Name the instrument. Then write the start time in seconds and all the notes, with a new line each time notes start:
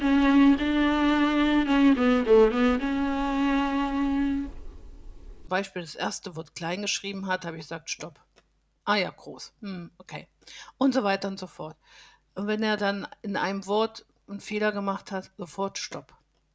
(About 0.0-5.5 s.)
viola
0.00 C#4
0.59 D4
1.66 C#4
1.96 B3
2.26 A3
2.51 B3
2.79 C#4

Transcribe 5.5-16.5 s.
Beispiel das erste Wort klein geschrieben hat, habe ich gesagt, Stopp. Ah ja, groß. Hm, okay. Und so weiter und so fort. Und wenn er dann in einem Wort einen Fehler gemacht hat, sofort Stopp.